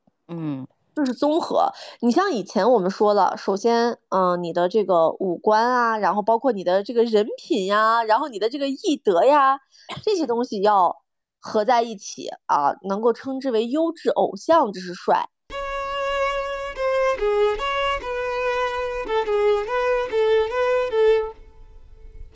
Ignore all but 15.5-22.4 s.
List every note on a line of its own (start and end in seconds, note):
15.50 16.75 C#5
16.76 17.17 C5
17.18 17.58 G#4
17.58 18.00 C#5
18.02 19.06 B4
19.06 19.26 A4
19.26 19.67 G#4
19.67 20.09 B4
20.11 20.50 A4
20.50 20.90 B4
20.90 21.32 A4